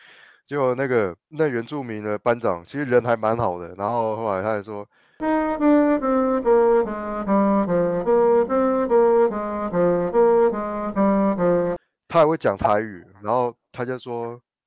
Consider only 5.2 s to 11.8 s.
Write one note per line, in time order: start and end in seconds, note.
5.20 5.59 D#4
5.59 6.00 D4
6.00 6.41 C4
6.44 6.84 A#3
6.84 7.25 G#3
7.25 7.66 G3
7.66 8.04 F3
8.04 8.45 A#3
8.48 8.88 C4
8.88 9.29 A#3
9.29 9.70 G#3
9.71 10.11 F3
10.11 10.51 A#3
10.51 10.92 G#3
10.95 11.36 G3
11.36 11.76 F3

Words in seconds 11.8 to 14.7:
他还会讲台语，然后他就说